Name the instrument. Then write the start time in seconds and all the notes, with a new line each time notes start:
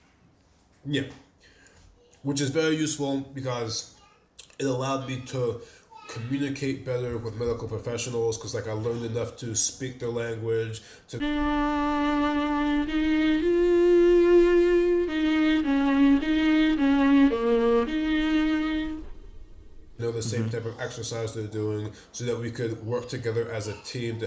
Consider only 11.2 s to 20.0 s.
viola
11.20 D4
12.87 D#4
13.41 F4
15.08 D#4
15.64 C#4
16.22 D#4
16.77 C#4
17.31 A#3
17.87 D#4